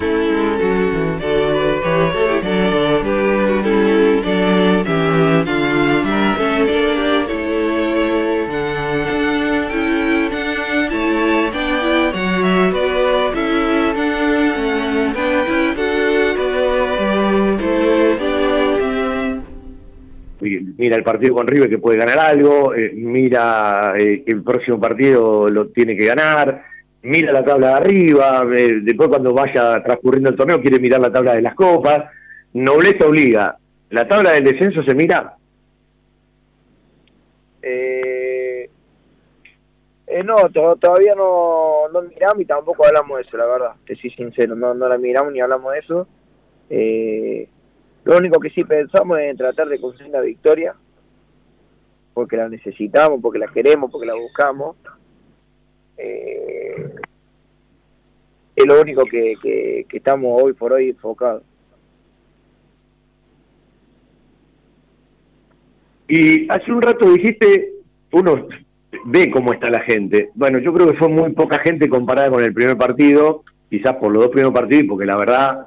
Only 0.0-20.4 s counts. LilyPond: <<
  \new Staff \with { instrumentName = "violin" } { \time 4/4 \tempo 4 = 99 a'2 d''4 cis''4 | d''4 b'4 a'4 d''4 | e''4 f''4 e''4 d''4 | cis''2 fis''2 |
g''4 fis''4 a''4 g''4 | fis''8 e''8 d''4 e''4 fis''4~ | fis''4 g''4 fis''4 d''4~ | d''4 c''4 d''4 e''4 | }
  \new Staff \with { instrumentName = "violin" } { \time 4/4 e'4 fis'4 a'8 b'4 a'16 g'16 | a'4 g'8. fis'16 e'4 a'4 | g'4 f'4 ais'8 a'4 g'8 | a'1~ |
a'2 cis''4 d''4 | cis''4 b'4 a'2~ | a'4 b'4 a'4 b'4~ | b'4 a'4 g'2 | }
  \new Staff \with { instrumentName = "viola" } { \time 4/4 cis'2 fis'4 g'8 fis'16 e'16 | d'2 cis'4 d'4 | cis'4 d'4. cis'8 d'4 | e'2 d'2 |
e'4 d'4 e'4 d'8 e'8 | fis'2 e'4 d'4 | cis'4 d'8 e'8 fis'2 | g'4 e'4 d'4 c'4 | }
  \new Staff \with { instrumentName = "cello" } { \time 4/4 a8 gis8 fis8 e8 d4 e8 a8 | fis8 d8 g2 fis4 | e4 d4 g8 a8 ais4 | a2 d4 d'4 |
cis'4 d'4 a4 b4 | fis4 b4 cis'4 d'4 | a4 b8 cis'8 d'4 b4 | g4 a4 b4 c'4 | }
>>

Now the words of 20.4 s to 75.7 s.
mira el partido con River que puede ganar algo, mira que el próximo partido lo tiene que ganar, mira la tabla de arriba, después cuando vaya transcurriendo el torneo quiere mirar la tabla de las copas. Nobleza obliga. ¿La tabla del descenso se mira? Eh, eh, no, todavía no, no miramos y tampoco hablamos de eso, la verdad, te soy sincero, no, no la miramos ni hablamos de eso. Eh, lo único que sí pensamos es en tratar de conseguir la victoria, porque la necesitamos, porque la queremos, porque la buscamos. Eh, es lo único que, estamos hoy por hoy enfocados. Y hace un rato dijiste, uno ve cómo está la gente. Bueno, yo creo que fue muy poca gente comparada con el primer partido, quizás por los dos primeros partidos, porque la verdad